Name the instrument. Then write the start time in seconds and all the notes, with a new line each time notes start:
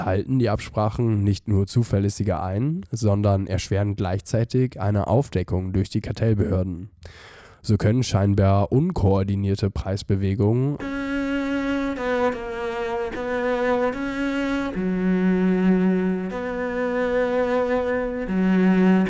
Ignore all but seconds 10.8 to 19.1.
cello
10.80 C#4
11.97 B3
12.33 A#3
13.15 B3
13.93 C#4
14.75 F#3
16.30 B3
18.27 F#3